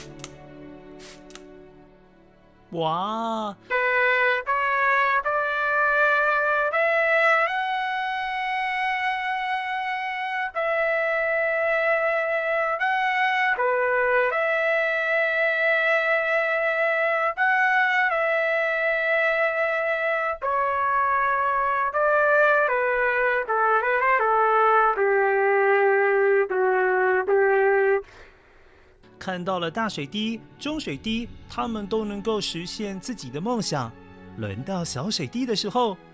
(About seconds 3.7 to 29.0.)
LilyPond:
\new Staff \with { instrumentName = "trumpet" } { \time 4/4 \tempo 4 = 79 b'4 cis''4 d''2 | e''4 fis''2.~ | fis''4 e''2. | fis''4 b'4 e''2~ |
e''2 fis''4 e''4~ | e''2 cis''2 | d''4 b'4 a'8 b'16 c''16 a'4 | g'2 fis'4 g'4 | }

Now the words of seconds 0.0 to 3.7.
哇，